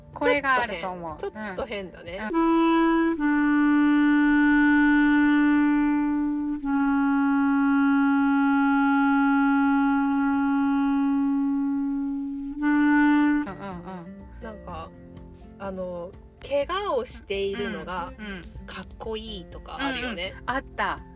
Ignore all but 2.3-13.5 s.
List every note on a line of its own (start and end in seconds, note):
2.30 3.16 E4
3.16 6.59 D4
6.60 12.59 C#4
12.59 13.44 D4